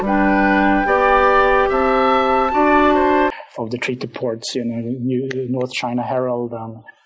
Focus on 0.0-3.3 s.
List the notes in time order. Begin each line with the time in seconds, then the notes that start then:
0.00 G3 D4 B4 G5
0.85 B3 G4 D5
1.69 C4 E5 A5
2.50 D4 F#4 D5
2.94 C5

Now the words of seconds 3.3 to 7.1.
of the treaty ports, you know, New, North China Herald and